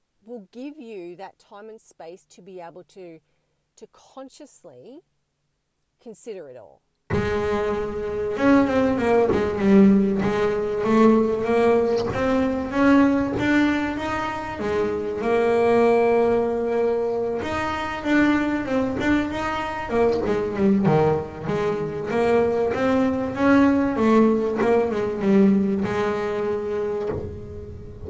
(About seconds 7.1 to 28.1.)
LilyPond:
\new Staff \with { instrumentName = "double bass" } { \time 4/4 \tempo 4 = 96 gis2 cis'8 c'8 ais8 gis8 | g4 gis4 a4 ais4 | c'4 cis'4 d'4 dis'4 | gis4 ais2.~ |
ais8 dis'4 d'4 c'8 d'8 dis'8~ | dis'8 ais8 gis8 g8 dis4 gis4 | ais4 c'4 cis'4 a4 | ais8 gis8 g4 gis2 | }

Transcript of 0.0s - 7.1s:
will give you that time and space to be able to to consciously consider it all.